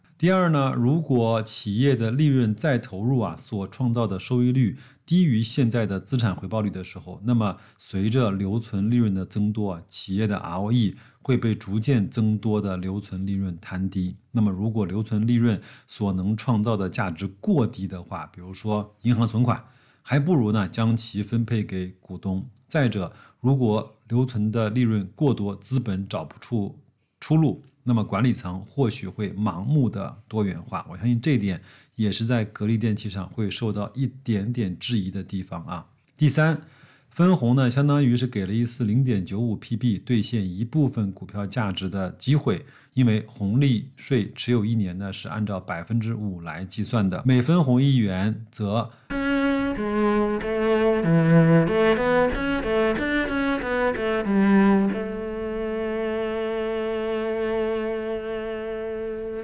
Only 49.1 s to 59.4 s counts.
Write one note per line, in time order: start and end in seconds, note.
49.10 49.75 C#4
49.76 50.40 G#3
50.42 51.03 A3
51.03 51.67 E3
51.67 51.97 A3
51.97 52.29 B3
52.35 52.63 C#4
52.63 52.95 A3
52.98 53.28 D4
53.28 53.60 C#4
53.62 53.94 B3
53.96 54.24 A3
54.24 54.89 G3
54.93 59.43 A3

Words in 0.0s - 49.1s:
第二呢，如果企业的利润再投入啊，所创造的收益率低于现在的资产回报率的时候，那么随着留存利润的增多，企业的 ROE 会被逐渐增多的留存利润摊低。那么如果留存利润所能创造的价值过低的话，比如说银行存款，还不如呢将其分配给股东。再者，如果留存的利润过多，资本找不出出路。那么管理层或许会盲目的多元化，我相信这一点也是在格力电器上会受到一点点质疑的地方啊。第三，分红呢，相当于是给了一次零点九五 PB 兑现一部分股票价值的机会，因为红利税持有一年呢是按照百分之五来计算的，每分红一元则。